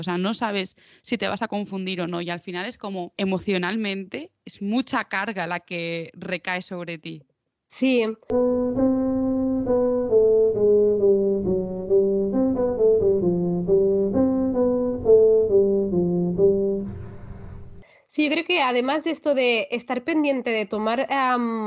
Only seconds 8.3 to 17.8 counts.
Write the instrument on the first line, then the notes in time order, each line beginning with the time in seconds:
tuba
8.30 B3
8.75 C4
9.66 B3
10.09 A3
10.54 G#3
10.99 G3
11.45 F#3
11.88 G3
12.32 C4
12.55 B3
12.77 A3
13.00 G3
13.21 F3
13.67 G3
14.13 C4
14.53 B3
15.04 A3
15.49 G3
15.91 F3
16.37 G3